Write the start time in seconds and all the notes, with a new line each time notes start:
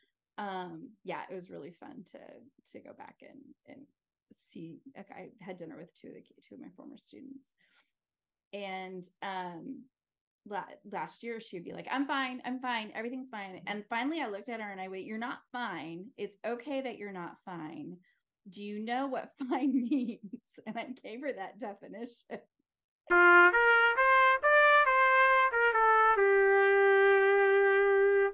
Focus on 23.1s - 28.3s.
23.10 F4
23.52 A#4
23.96 C5
24.43 D5
24.85 C5
25.51 A#4
25.73 A4
26.17 G4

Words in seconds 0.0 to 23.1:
Um, yeah, it was really fun to to go back and and see. Like I had dinner with two of the two of my former students, and um, last year she'd be like i'm fine i'm fine everything's fine and finally i looked at her and i wait you're not fine it's okay that you're not fine do you know what fine means and i gave her that definition